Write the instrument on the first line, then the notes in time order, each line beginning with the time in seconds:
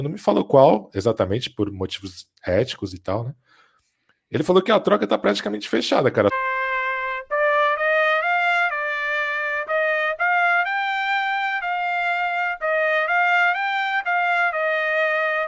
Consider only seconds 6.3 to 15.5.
trumpet
6.30 C5
7.30 D5
7.76 D#5
8.22 F5
8.70 D5
9.67 D#5
10.18 F5
10.65 G5
11.61 F5
12.60 D#5
13.07 F5
13.54 G5
14.05 F5
14.52 D#5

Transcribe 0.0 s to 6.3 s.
Não me falou qual exatamente, por motivos éticos e tal, né? Ele falou que a troca tá praticamente fechada, cara.